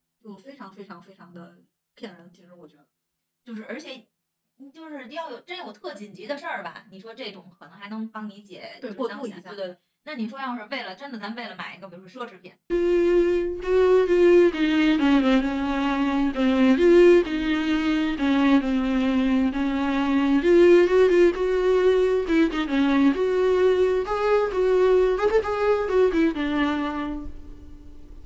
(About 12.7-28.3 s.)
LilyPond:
\new Staff \with { instrumentName = "viola" } { \time 4/4 \tempo 4 = 132 f'2 fis'4 f'4 | dis'4 cis'8 c'8 cis'2 | c'4 f'4 dis'2 | cis'4 c'2 cis'4~ |
cis'4 f'4 fis'8 f'8 fis'4~ | fis'4 e'8 dis'8 cis'4 fis'4~ | fis'4 gis'4 fis'4. gis'16 a'16 | gis'4 fis'8 e'8 d'2 | }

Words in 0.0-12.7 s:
就非常非常非常的骗人。其实我觉得，就是而且。就是要有真有特紧急的事儿吧？你说这种可能还能帮你解对过渡一下，对对对。那你说要是为了真的，咱为了买一个，比如说奢侈品，